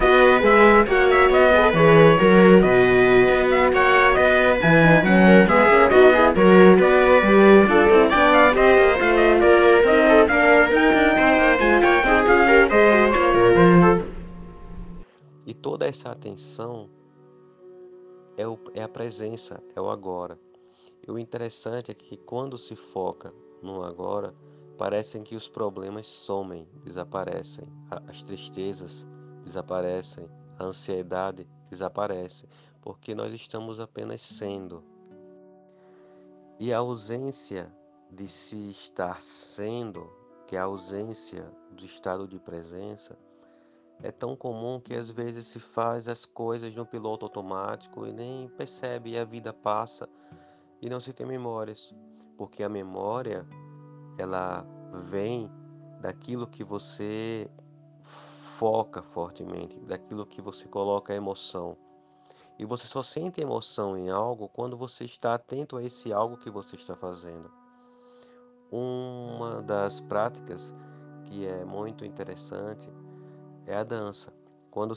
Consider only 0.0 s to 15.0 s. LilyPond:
<<
  \new Staff \with { instrumentName = "trumpet" } { \time 4/4 \tempo 4 = 137 dis''4 e''4 fis''8 e''8 dis''4 | cis''2 dis''2 | e''8 fis''4 dis''4 gis''4 fis''8~ | fis''8 e''4 dis''4 cis''4 d''8~ |
d''2~ d''8 g''8 f''8 dis''8~ | dis''8 f''8 dis''8 d''4 dis''4 f''8~ | f''8 g''2 gis''8 g''4 | f''4 dis''4 cis''4 c''4 | }
  \new Staff \with { instrumentName = "viola" } { \time 4/4 b'2 cis''4. b'8~ | b'4 ais'4 b'2~ | b'8 cis''4 b'2~ b'8 | ais'8 gis'4 fis'8 gis'8 ais'4 b'8~ |
b'4. a'4 d''4 c''8~ | c''4. ais'4. a'8 ais'8~ | ais'4. c''4. cis''8 gis'8~ | gis'8 ais'8 c''4. ais'4 a'8 | }
  \new Staff \with { instrumentName = "horn" } { \time 4/4 fis'4 gis'4 fis'4. gis'16 a'16 | gis'4 fis'2.~ | fis'2~ fis'8 e'8 dis'8 cis'8~ | cis'8 b8 cis'8 dis'8 e'8 fis'4.~ |
fis'8 g'4 f'8 e'8 d'4 g'8~ | g'8 f'2 dis'4 d'8~ | d'8 dis'2 f'4 dis'8 | f'8 g'8 gis'8 fis'8 f'2 | }
  \new Staff \with { instrumentName = "cello" } { \time 4/4 b4 gis4 ais4 b4 | e4 fis4 b,4. b8~ | b8 ais4 b4 e4 fis8~ | fis8 gis8 ais8 b4 fis4 b8~ |
b8 g4 d'8 c'8 b4 c'8 | ais8 a4 ais4 c'4 ais8~ | ais8 dis'8 d'8 c'8 ais8 gis8 ais8 c'8 | cis'4 gis4 ais8 ais,8 f4 | }
>>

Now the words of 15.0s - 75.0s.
E toda essa atenção é, o, é a presença, é o agora. E o interessante é que quando se foca no agora, parecem que os problemas somem, desaparecem, as tristezas desaparecem, a ansiedade desaparece, porque nós estamos apenas sendo. E a ausência de se estar sendo, que a ausência do estado de presença, é tão comum que às vezes se faz as coisas no piloto automático e nem percebe e a vida passa e não se tem memórias, porque a memória ela vem daquilo que você foca fortemente, daquilo que você coloca emoção. E você só sente emoção em algo quando você está atento a esse algo que você está fazendo. Uma das práticas que é muito interessante é a dança. Quando